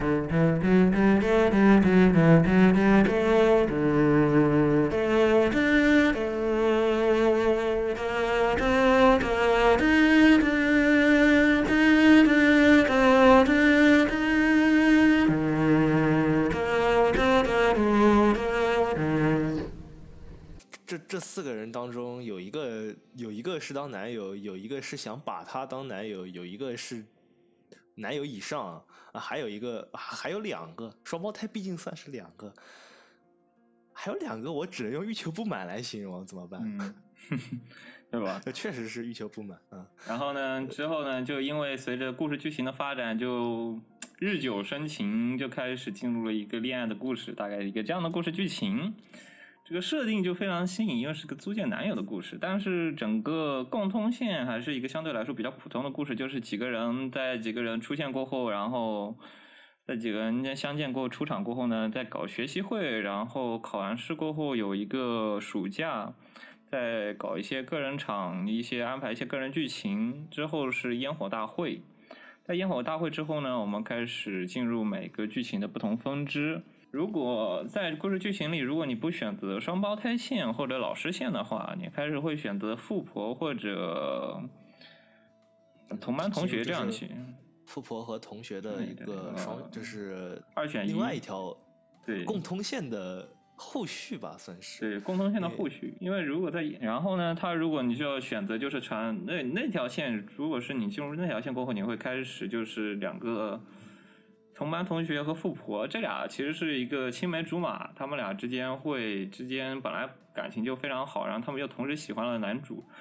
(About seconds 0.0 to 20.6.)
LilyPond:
\new Staff \with { instrumentName = "cello" } { \time 4/4 \tempo 4 = 98 d8 e8 fis8 g8 a8 g8 fis8 e8 | fis8 g8 a4 d2 | a4 d'4 a2~ | a4 ais4 c'4 ais4 |
dis'4 d'2 dis'4 | d'4 c'4 d'4 dis'4~ | dis'4 dis2 ais4 | c'8 ais8 gis4 ais4 dis4 | }